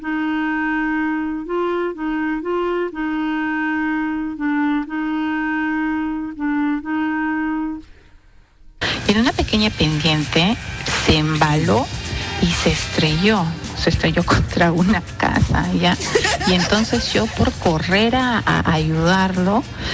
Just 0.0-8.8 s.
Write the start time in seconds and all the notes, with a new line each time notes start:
0.00 D#4
1.45 F4
1.94 D#4
2.41 F4
2.92 D#4
4.36 D4
4.86 D#4
6.36 D4
6.81 D#4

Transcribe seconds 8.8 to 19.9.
Y en una pequeña pendiente se embaló y se estrelló, se estrelló contra una casa, ¿ya? Y entonces yo por correr a, a ayudarlo,